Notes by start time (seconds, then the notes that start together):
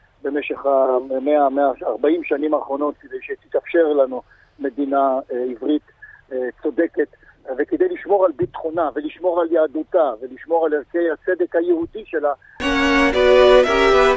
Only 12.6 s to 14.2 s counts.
12.60 A#3 C#4 C#5 F#5
13.12 B3 F#4 B4 D5
13.63 C#4 G4 A#4 E5
13.92 B3 B4